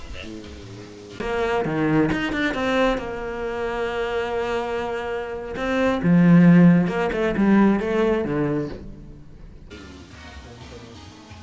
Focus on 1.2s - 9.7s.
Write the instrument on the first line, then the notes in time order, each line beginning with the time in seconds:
cello
1.20 A#3
1.65 D#3
2.12 D#4
2.32 D4
2.54 C4
2.97 A#3
5.56 C4
6.03 F3
6.87 A#3
7.12 A3
7.36 G3
7.79 A3
8.24 D3